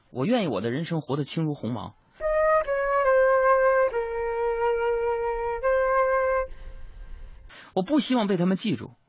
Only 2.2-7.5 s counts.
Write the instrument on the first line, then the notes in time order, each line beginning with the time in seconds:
flute
2.20 D#5
2.65 C#5
3.04 C5
3.91 A#4
5.62 C5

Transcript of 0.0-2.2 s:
我愿意我的人生活得轻如鸿毛，